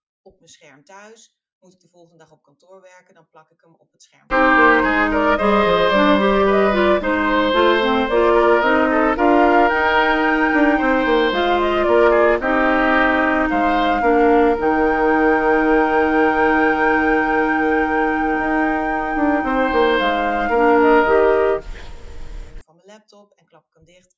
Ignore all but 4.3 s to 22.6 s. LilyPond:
<<
  \new Staff \with { instrumentName = "flute" } { \time 4/4 \tempo 4 = 111 c''4. d''8 dis''4 d''8 c''16 d''16 | dis''8 d''8 c''2 d''4 | dis''4 f''4 g''2~ | g''4 f''8 dis''8 d''4 dis''4~ |
dis''4 f''2 g''4~ | g''1~ | g''1~ | g''4 f''4. dis''4. | }
  \new Staff \with { instrumentName = "oboe" } { \time 4/4 g'4 gis'8 ais'8 c''2 | b'4 c''2~ c''8 ais'8~ | ais'8 a'8 ais'2. | c''2 ais'8 gis'8 g'4~ |
g'4 c''4 ais'2~ | ais'1~ | ais'1 | c''2 ais'2 | }
  \new Staff \with { instrumentName = "clarinet" } { \time 4/4 dis'2 gis'4 d'8 g'8~ | g'8 f'8 dis'4 f'8 c'8 f'4 | dis'4 f'4 dis'2~ | dis'4 f'2 dis'4~ |
dis'2 d'4 dis'4~ | dis'1~ | dis'1~ | dis'2 d'4 g'4 | }
  \new Staff \with { instrumentName = "bassoon" } { \time 4/4 c'8 ais8 gis4 g8 f8 g4~ | g4 gis4 a4 ais4 | c'4 d'4 dis'4. d'8 | c'8 ais8 gis4 ais4 c'4~ |
c'4 gis4 ais4 dis4~ | dis1~ | dis2 dis'4. d'8 | c'8 ais8 gis4 ais4 dis4 | }
>>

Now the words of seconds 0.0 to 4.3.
op mijn scherm thuis. Moet ik de volgende dag op kantoor werken, dan plak ik hem op het scherm